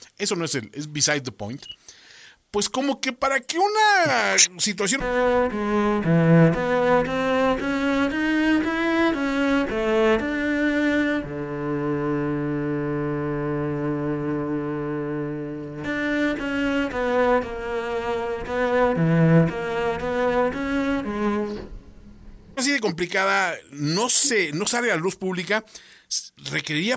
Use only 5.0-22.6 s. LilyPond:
\new Staff \with { instrumentName = "cello" } { \time 4/4 \tempo 4 = 116 b4 gis4 e4 b4 | c'4 cis'4 dis'4 e'4 | cis'4 a4 d'2 | d1~ |
d1~ | d4 d'4 cis'4 b4 | ais2 b4 e4 | ais4 b4 cis'4 gis4 | }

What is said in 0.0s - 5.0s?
eso no es el, es beside the point. Pues como que para que una situación